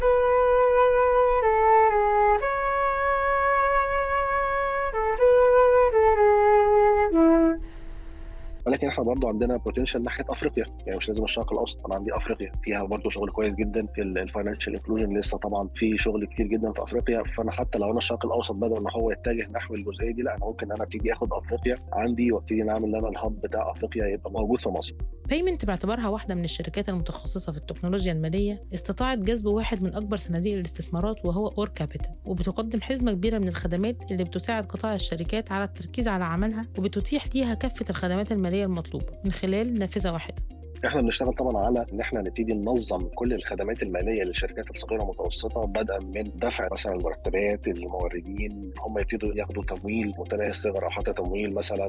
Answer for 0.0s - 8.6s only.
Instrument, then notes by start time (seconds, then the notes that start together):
flute
0.00 B4
1.42 A4
1.89 G#4
2.41 C#5
4.92 A4
5.18 B4
5.91 A4
6.15 G#4
7.10 E4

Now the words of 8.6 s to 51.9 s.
ولكن إحنا برضو عندنا potential ناحية أفريقيا. يعني مش لازم الشرق الأوسط أنا عندي أفريقيا. فيها برضو شغل كويس جدا في ال financial inclusion لسه طبعا في شغل كتير جدا في أفريقيا. فأنا حتى لو أنا الشرق الأوسط بدأ إن هو يتجه نحو الجزئية دي. لا أنا ممكن أنا أبتدي آخد أفريقيا عندي وأبتدي نعمل أنا ال hub بتاع أفريقيا يبقى موجود في مصر. بايمنت باعتبارها واحدة من الشركات المتخصصة في التكنولوجيا المالية. استطاعت جذب واحد من أكبر صناديق الاستثمارات وهو أور كابيتال وبتقدم حزمة كبيرة من الخدمات اللي بتساعد قطاع الشركات على التركيز على عملها وبتتيح ليها كافة الخدمات المالية المطلوبة من خلال نافذة واحدة. إحنا بنشتغل طبعا على إن إحنا نبتدي ننظم كل الخدمات المالية للشركات الصغيرة والمتوسطه بدءا من دفع مثلا المرتبات الموردين هم يبتدوا ياخدوا تمويل متناهي الصغر أو حتى تمويل مثلا